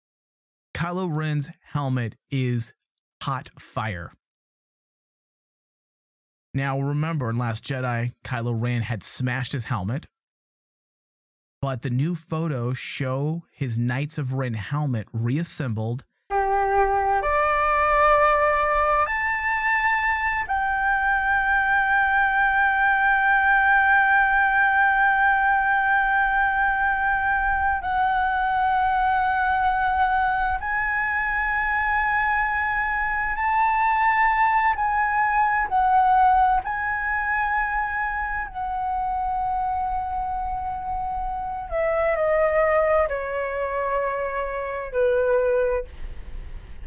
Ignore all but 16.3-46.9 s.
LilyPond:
\new Staff \with { instrumentName = "flute" } { \time 4/4 \tempo 4 = 65 g'4 d''2 a''4~ | a''8 g''2.~ g''8~ | g''1~ | g''8 fis''2. gis''8~ |
gis''2~ gis''8 a''4. | gis''4 fis''4 gis''2 | fis''2.~ fis''8 e''8 | dis''4 cis''2 b'4 | }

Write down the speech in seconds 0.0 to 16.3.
Kylo Ren's helmet is hot fire. Now, remember in Last Jedi, Kylo Ren had smashed his helmet, but the new photos show his Knights of Ren helmet reassembled